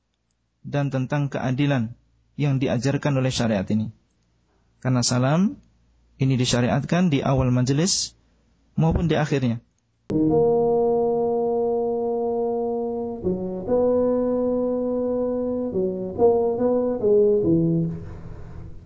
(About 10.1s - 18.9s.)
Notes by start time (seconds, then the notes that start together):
10.10 D#3
10.29 A#3
13.23 F#3
13.67 B3
15.72 F#3
16.17 A#3
16.57 B3
17.00 G#3
17.43 E3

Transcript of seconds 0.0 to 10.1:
dan tentang keadilan yang diajarkan oleh syariat ini. Karena salam ini disyariatkan di awal majelis maupun di akhirnya.